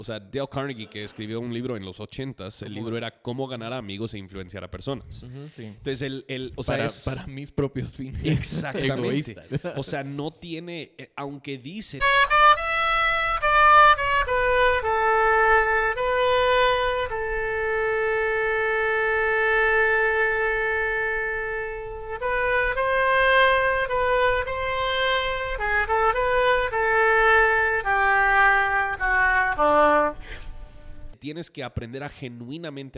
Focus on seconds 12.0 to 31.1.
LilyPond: \new Staff \with { instrumentName = "oboe" } { \time 4/4 \tempo 4 = 106 cis''8 d''8 e''4. d''4 cis''8 | b'4 a'2 b'4~ | b'4 a'2.~ | a'1~ |
a'2 b'4 c''4~ | c''4 b'4 c''2 | gis'8 a'8 b'4 a'2 | g'2 fis'4 d'4 | }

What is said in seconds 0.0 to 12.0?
o sea, Dale Carnegie que escribió un libro en los ochentas, el libro era Cómo ganar amigos e influenciar a personas. sí. Entonces, el, el o sea, para, mis propios fines. Exactamente. o sea, no tiene, eh, aunque dice,